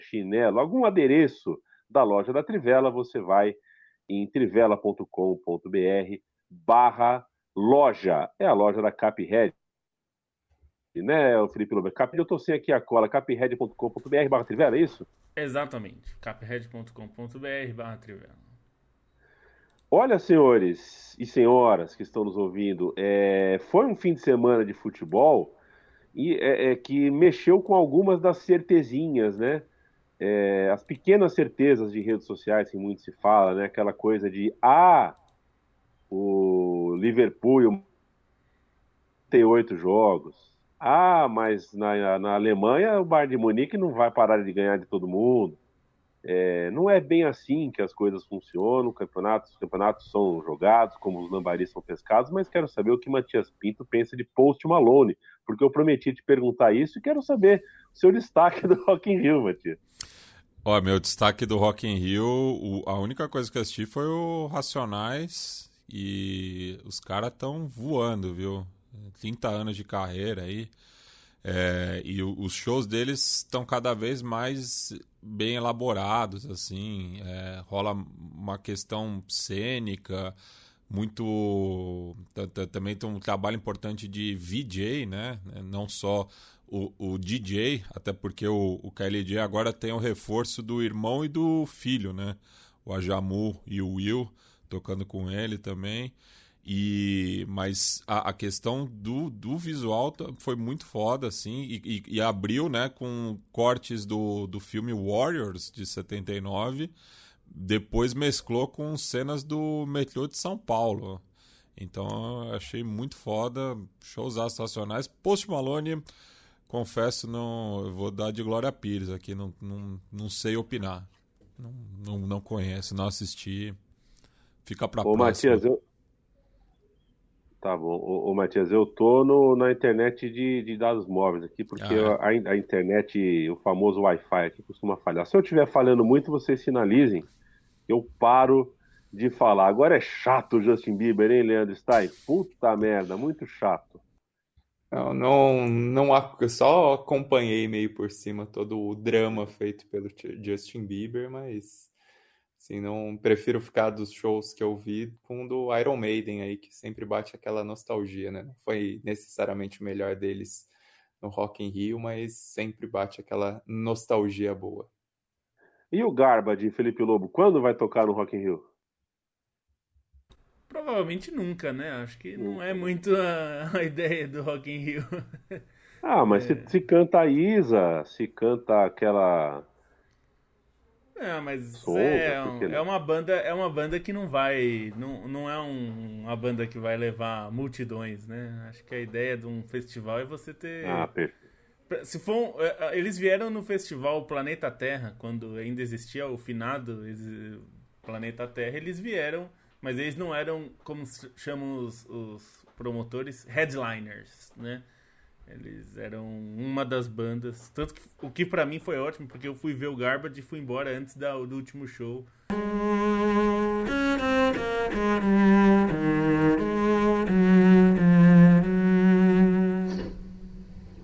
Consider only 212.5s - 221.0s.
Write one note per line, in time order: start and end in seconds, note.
212.50 213.86 G#3
213.87 214.19 C#4
214.19 214.53 C4
214.56 214.90 A#3
214.93 215.21 G#3
215.21 215.89 G3
215.90 216.58 D#3
216.58 217.26 G#3
217.28 217.96 F#3
217.98 218.61 F3
218.61 219.98 F#3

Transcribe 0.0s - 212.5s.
chinelo, algum adereço da loja da Trivela, você vai em trivela.com.br barra loja, é a loja da Caphead, né, o Felipe Lobo? Cap, eu tô sem aqui a cola, capred.com.br barra Trivela, é isso? Exatamente, capred.com.br barra Trivela. Olha, senhores e senhoras que estão nos ouvindo, é, foi um fim de semana de futebol e é, é, que mexeu com algumas das certezinhas, né? É, as pequenas certezas de redes sociais que muito se fala, né? Aquela coisa de ah, o Liverpool tem oito jogos, ah, mas na, na Alemanha o Bayern de Munique não vai parar de ganhar de todo mundo. É, não é bem assim que as coisas funcionam, campeonatos, os campeonatos são jogados, como os lambaris são pescados, mas quero saber o que Matias Pinto pensa de Post Malone, porque eu prometi te perguntar isso e quero saber o seu destaque do Rock in Rio, Matias. Ó, meu destaque do Rock in Rio, o, a única coisa que eu assisti foi o Racionais e os caras estão voando, viu? 30 anos de carreira aí. É, e os shows deles estão cada vez mais bem elaborados, assim. É, rola uma questão cênica, muito. Também tem um trabalho importante de VJ, né? Não só o, o DJ, até porque o, o KLJ agora tem o reforço do irmão e do filho, né? O Ajamu e o Will tocando com ele também. E, mas a, a, questão do, do visual foi muito foda, assim, e, e, e, abriu, né, com cortes do, do filme Warriors, de 79, depois mesclou com cenas do metrô de São Paulo. Então, achei muito foda, shows nacionais. Post Malone, confesso, não, eu vou dar de Glória Pires aqui, não, não, não sei opinar. não, não, não conheço, não assisti. Fica para Ô, próxima. Matias, eu... Tá bom. Ô, ô, Matias, eu tô no, na internet de, de dados móveis aqui, porque Ah, a, a internet, o famoso Wi-Fi aqui costuma falhar. Se eu estiver falhando muito, vocês sinalizem, eu paro de falar. Agora é chato o Justin Bieber, hein, Leandro Stein? Puta merda, muito chato. Não, não, não, eu só acompanhei meio por cima todo o drama feito pelo Justin Bieber, mas assim, não prefiro ficar dos shows que eu vi com o do Iron Maiden aí, que sempre bate aquela nostalgia, né? Não foi necessariamente o melhor deles no Rock in Rio, mas sempre bate aquela nostalgia boa. E o Garba de Felipe Lobo, quando vai tocar no Rock in Rio? Provavelmente nunca, né? Acho que não é muito a, a ideia do Rock in Rio. Ah, mas É. se, se canta a Isa, se canta aquela. É, mas Souza, é, um- é uma banda, é uma banda que não vai, não, não é um- uma banda que vai levar multidões, né? Acho que a ideia de um festival é você ter Ah, perfeito. Se for, é, é, eles vieram no festival Planeta Terra, quando ainda existia o finado Planeta Terra, eles vieram, mas eles não eram, como chamam os, os promotores, headliners, né? Eles eram uma das bandas, tanto que o que pra mim foi ótimo, porque eu fui ver o Garbage e fui embora antes da- do último show